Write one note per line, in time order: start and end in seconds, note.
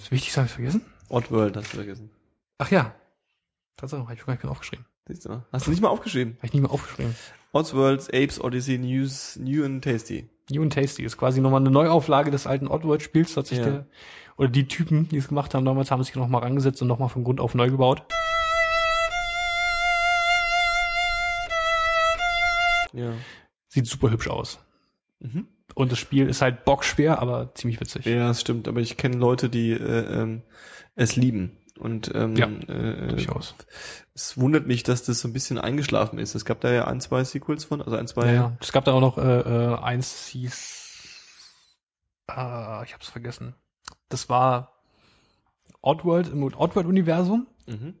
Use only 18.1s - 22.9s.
18.10 19.10 E5
19.10 21.48 F5
21.49 22.17 E5
22.18 22.86 F5